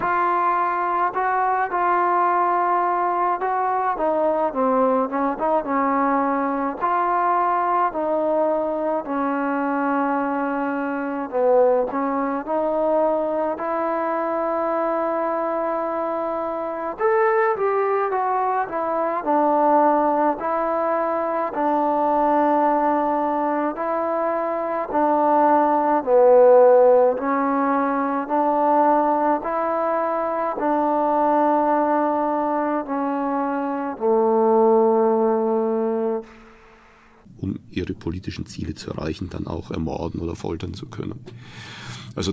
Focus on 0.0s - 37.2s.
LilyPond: \new Staff \with { instrumentName = "trombone" } { \time 4/4 \tempo 4 = 53 f'4 fis'8 f'4. fis'8 dis'8 | c'8 cis'16 dis'16 cis'4 f'4 dis'4 | cis'2 b8 cis'8 dis'4 | e'2. a'8 g'8 |
fis'8 e'8 d'4 e'4 d'4~ | d'4 e'4 d'4 b4 | cis'4 d'4 e'4 d'4~ | d'4 cis'4 a2 | }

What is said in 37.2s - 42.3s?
um ihre politischen Ziele zu erreichen, dann auch ermorden oder foltern zu können. Also